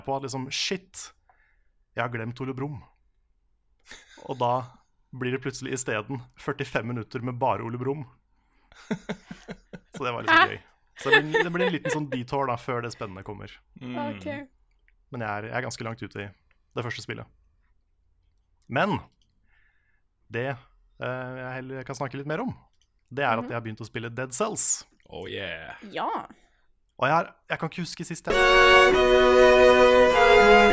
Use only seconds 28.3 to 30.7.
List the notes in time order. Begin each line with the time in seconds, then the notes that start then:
28.30 A#3 F#4 C#5 F#5
28.92 B3 B4 D#5
30.10 A#3 G#4 F5
30.40 G#3